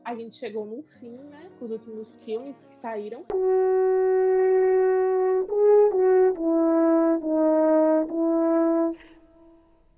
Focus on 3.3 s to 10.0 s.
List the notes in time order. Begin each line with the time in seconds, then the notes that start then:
3.30 F#4
5.48 G#4
5.90 F#4
6.35 E4
7.21 D#4
8.08 E4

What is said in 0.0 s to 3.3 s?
A gente chegou no fim, né? Com os últimos filmes que saíram.